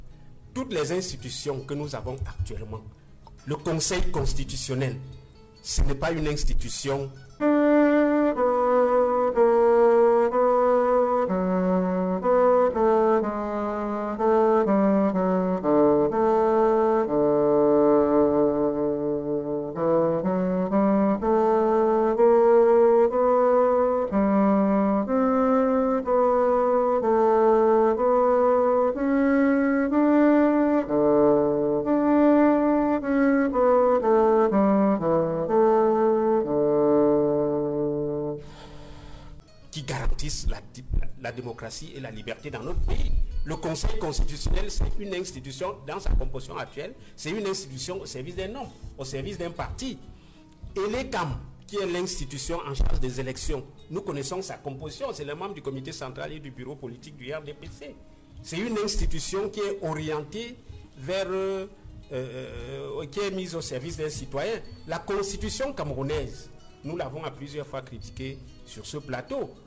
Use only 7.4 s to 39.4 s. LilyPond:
\new Staff \with { instrumentName = "bassoon" } { \time 4/4 \tempo 4 = 62 d'4 b4 ais4 b4 | fis4 b8 a8 gis4 a8 g8 | fis8 d8 a4 d2~ | d8. e8 fis8 g8 a4 ais8.~ |
ais16 b4 g4 c'4 b8.~ | b16 a4 b4 cis'4 d'8.~ | d'16 d4 d'4~ d'16 cis'8 b8 a8 | g8 e8 a4 d2 | }